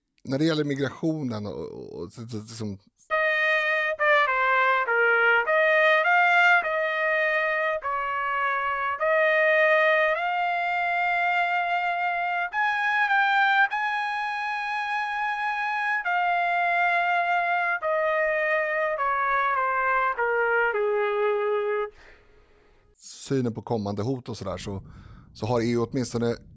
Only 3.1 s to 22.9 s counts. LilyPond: \new Staff \with { instrumentName = "trumpet" } { \time 4/4 \tempo 4 = 102 dis''4. d''8 c''4 ais'4 | dis''4 f''4 dis''2 | cis''2 dis''2 | f''1 |
gis''4 g''4 gis''2~ | gis''2 f''2~ | f''4 dis''2 cis''4 | c''4 ais'4 gis'2 | }